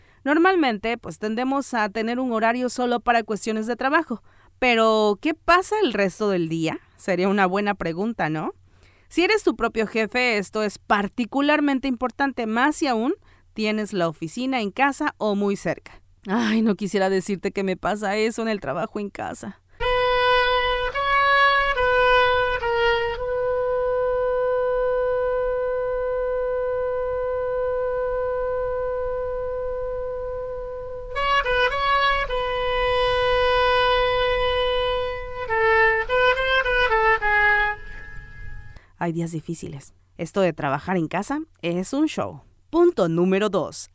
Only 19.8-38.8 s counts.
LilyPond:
\new Staff \with { instrumentName = "oboe" } { \time 4/4 \tempo 4 = 107 b'2 cis''4. b'8~ | b'4 ais'4 b'2~ | b'1~ | b'1~ |
b'1~ | b'16 cis''8 b'8 cis''4 b'4.~ b'16~ | b'1 | a'4 b'8 c''8 b'8 a'8 gis'4 | }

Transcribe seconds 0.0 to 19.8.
Normalmente, pues tendemos a tener un horario solo para cuestiones de trabajo. Pero, ¿qué pasa el resto del día? Sería una buena pregunta, ¿no? Si eres tu propio jefe, esto es particularmente importante, más si aún tienes la oficina en casa o muy cerca. Ay, no quisiera decirte que me pasa eso en el trabajo en casa.